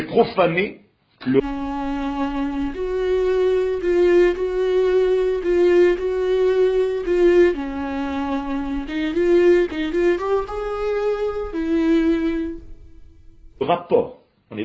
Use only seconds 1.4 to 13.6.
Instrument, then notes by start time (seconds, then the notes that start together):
viola
1.40 C#4
2.74 F#4
3.82 F4
4.35 F#4
5.43 F4
5.97 F#4
7.05 F4
7.54 C#4
8.88 D#4
9.14 F4
9.70 D#4
9.92 F4
10.18 G4
10.47 G#4
11.52 E4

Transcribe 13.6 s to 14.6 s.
rapport. On est